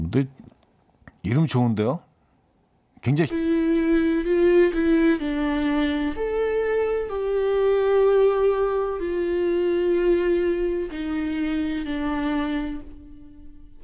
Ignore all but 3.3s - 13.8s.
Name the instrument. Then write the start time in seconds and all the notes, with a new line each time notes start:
viola
3.30 E4
4.24 F4
4.73 E4
5.19 D4
6.16 A4
7.09 G4
8.99 F4
10.90 D#4
11.85 D4